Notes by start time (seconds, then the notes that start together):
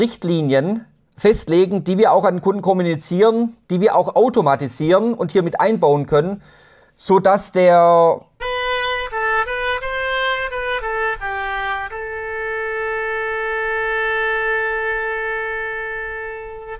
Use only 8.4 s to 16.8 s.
8.40 B4
9.11 A4
9.46 B4
9.81 C5
10.51 B4
10.81 A4
11.20 G4
11.90 A4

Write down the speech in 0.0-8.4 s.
Richtlinien festlegen, die wir auch an den Kunden kommunizieren, die wir auch automatisieren und hier mit einbauen können, so dass der